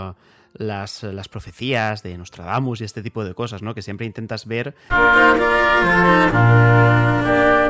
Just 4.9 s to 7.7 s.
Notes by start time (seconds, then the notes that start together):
4.90 A#3 D4 F4 A#4
5.13 D#4 C5
5.38 F4 A#4 D5
5.83 F3 A4 C5
6.06 D#4
6.29 A#2 D4 F4 A#4
7.23 A#3 G4 D5